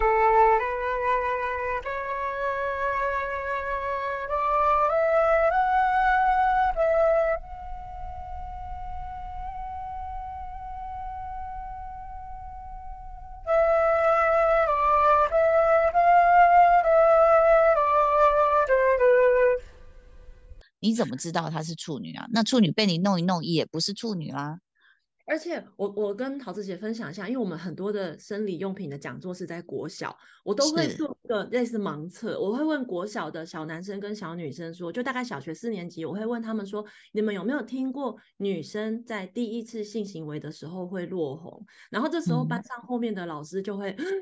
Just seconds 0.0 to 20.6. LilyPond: \new Staff \with { instrumentName = "flute" } { \time 4/4 \tempo 4 = 98 a'4 b'2 cis''4~ | cis''2. d''4 | e''4 fis''2 e''4 | fis''1~ |
fis''1~ | fis''2 e''2 | d''4 e''4 f''4. e''8~ | e''4 d''4. c''8 b'4 | }